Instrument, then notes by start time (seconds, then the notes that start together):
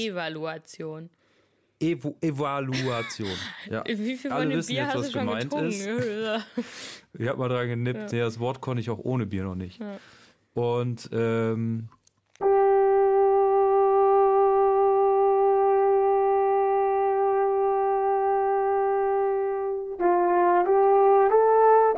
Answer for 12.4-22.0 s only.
horn
12.41 G4
19.99 F4
20.65 G4
21.30 A4